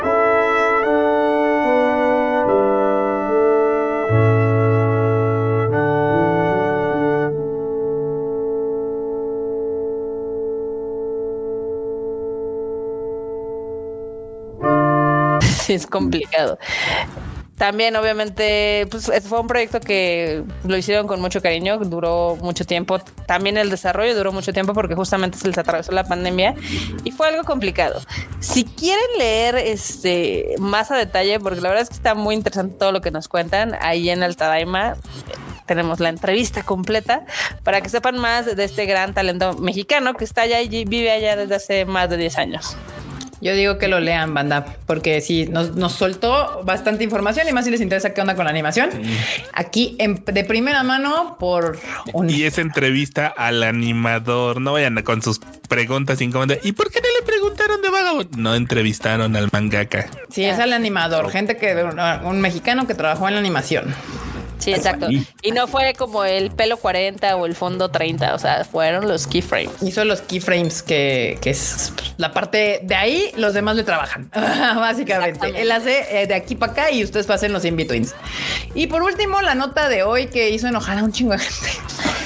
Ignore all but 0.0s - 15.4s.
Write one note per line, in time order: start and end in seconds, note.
0.00 0.84 C#4
0.00 0.83 E4
0.00 1.62 A4
0.00 0.83 E5
0.83 4.07 D4
0.83 1.63 D4
0.83 2.45 F#5
1.62 2.44 B3
1.62 3.24 B4
2.46 3.27 G3
2.46 5.72 E5
3.26 4.08 A3
3.26 15.41 A4
4.08 5.68 A2
4.08 5.69 C#4
5.68 6.08 D3
5.68 7.31 D4
5.68 7.31 F#5
6.10 6.49 E3
6.49 6.90 F#3
6.91 7.31 D3
7.31 14.60 A3
7.31 14.60 C#4
7.31 14.61 E5
14.60 15.41 D3
14.60 15.41 F4
14.60 15.41 D5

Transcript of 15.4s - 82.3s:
sí es complicado. También, obviamente, pues fue un proyecto que lo hicieron con mucho cariño, duró mucho tiempo. También el desarrollo duró mucho tiempo porque justamente se les atravesó la pandemia y fue algo complicado. Si quieren leer este más a detalle, porque la verdad es que está muy interesante todo lo que nos cuentan ahí en Altadaima tenemos la entrevista completa para que sepan más de este gran talento mexicano que está allá y vive allá desde hace más de 10 años. Yo digo que lo lean, banda, porque sí, nos, soltó bastante información y más si les interesa qué onda con la animación. Aquí de primera mano por un... Y esa entrevista al animador, no vayan con sus preguntas incómodas. ¿Y por qué no le preguntaron de Vagabond? No entrevistaron al mangaka. Sí, es al animador, gente que un mexicano que trabajó en la animación. Sí, exacto. Y no fue como el pelo 40 o el fondo 30, o sea, fueron los keyframes. Hizo los keyframes que, que es la parte de ahí, los demás le trabajan, básicamente. Él hace eh, de aquí para acá y ustedes hacen los in-betweens. Y por último, la nota de hoy que hizo enojar a un chingo de gente.